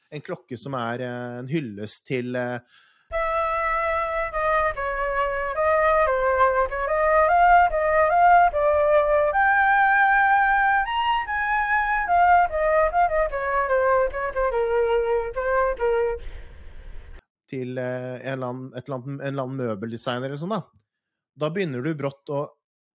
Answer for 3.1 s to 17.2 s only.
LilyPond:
\new Staff \with { instrumentName = "flute" } { \time 4/4 \tempo 4 = 147 e''2. dis''4 | cis''2 dis''4~ dis''16 c''8.~ | c''8. cis''8 dis''4 f''4 dis''8.~ | dis''16 f''4 d''2 g''8.~ |
g''2. ais''4 | gis''2 f''4 dis''4 | f''8 dis''8 cis''4 c''4 cis''8 c''8 | ais'2 c''4 ais'4 | }